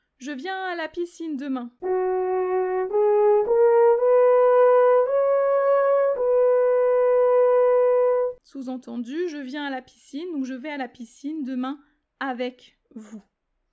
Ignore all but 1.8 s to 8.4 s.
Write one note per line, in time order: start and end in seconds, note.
1.82 2.90 F#4
2.90 3.44 G#4
3.47 3.98 A#4
3.98 5.06 B4
5.06 6.15 C#5
6.16 8.35 B4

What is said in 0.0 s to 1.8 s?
je viens à la piscine demain.